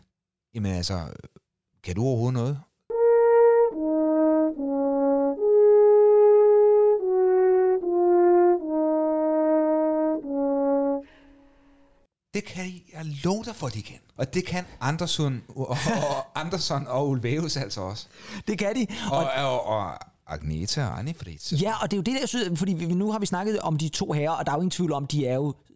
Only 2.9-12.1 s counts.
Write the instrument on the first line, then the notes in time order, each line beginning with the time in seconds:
horn
2.90 A#4
3.71 D#4
4.56 C#4
5.37 G#4
6.99 F#4
7.81 F4
8.59 D#4
10.22 C#4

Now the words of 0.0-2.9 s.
jamen altså, kan du overhovedet noget?